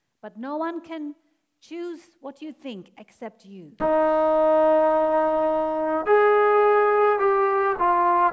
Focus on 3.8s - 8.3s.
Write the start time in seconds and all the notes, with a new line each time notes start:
3.80 D#4
6.06 G#4
7.19 G4
7.78 F4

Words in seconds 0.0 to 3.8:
But no one can choose what you think except you.